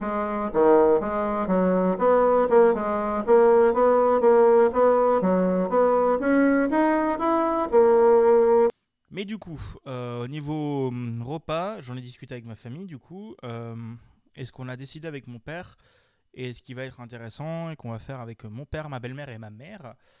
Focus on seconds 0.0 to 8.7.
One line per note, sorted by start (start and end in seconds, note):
0.00 0.50 G#3
0.53 1.00 D#3
1.00 1.47 G#3
1.47 1.97 F#3
1.98 2.47 B3
2.49 2.73 A#3
2.73 3.23 G#3
3.26 3.73 A#3
3.73 4.20 B3
4.20 4.70 A#3
4.72 5.21 B3
5.21 5.69 F#3
5.69 6.18 B3
6.19 6.69 C#4
6.70 7.19 D#4
7.19 7.68 E4
7.71 8.70 A#3